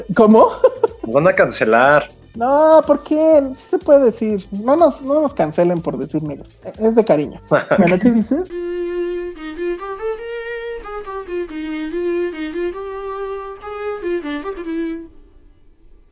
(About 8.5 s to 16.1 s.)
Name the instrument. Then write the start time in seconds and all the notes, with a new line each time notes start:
viola
8.50 F4
9.35 D#4
9.57 F4
9.79 G4
9.99 A4
10.18 A#4
10.83 G#4
11.05 G4
11.27 F4
11.49 D#4
11.91 F4
12.32 D#4
12.53 F4
12.72 G4
13.62 G#4
14.02 F4
14.22 D4
14.43 G4
14.57 F4
14.64 E4